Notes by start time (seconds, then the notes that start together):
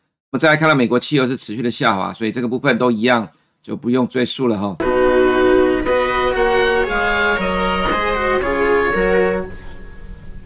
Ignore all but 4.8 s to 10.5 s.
4.80 B2 D#4 F#4 B4
5.82 B3 F#4 B4 D#5
6.34 A#3 C#5 F#5
6.84 G#3 G#4 F5
7.36 F#3 A#4 D#5
7.90 G#3 G#4 C5
8.15 F#4
8.39 C#3 F4 G#4 C#5
8.92 F#3 F#4 A#4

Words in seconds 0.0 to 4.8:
我们再来看到美国汽油是持续的下滑，所以这个部分都一样就不用赘述了哈。